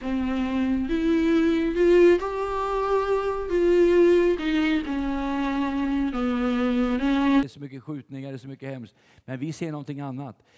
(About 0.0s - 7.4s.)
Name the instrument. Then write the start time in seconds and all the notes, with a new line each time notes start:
viola
0.01 C4
0.89 E4
1.75 F4
2.19 G4
3.49 F4
4.38 D#4
4.86 C#4
6.13 B3
6.99 C#4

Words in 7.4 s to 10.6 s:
är så mycket skjutningar, det är så mycket hemskt. Men vi ser någonting annat.